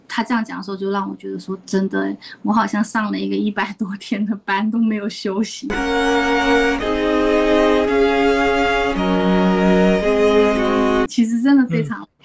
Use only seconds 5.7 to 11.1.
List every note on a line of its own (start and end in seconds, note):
5.70 6.81 A#3
5.70 6.81 C#4
5.70 6.80 A#4
5.70 6.77 F#5
6.79 7.88 C4
6.79 7.86 D#4
6.79 8.95 G#4
6.79 7.86 D#5
7.86 10.00 C#4
7.86 8.95 C#4
7.86 8.95 F5
8.95 9.99 F#3
8.95 10.02 A#4
8.95 11.06 D#5
9.99 11.06 G#3
9.99 11.06 C4
9.99 10.55 G#4
10.56 11.06 F#4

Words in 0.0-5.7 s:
他这样讲的时候，就让我觉得说，真的，我好像上了一个一百多天的班都没有休息。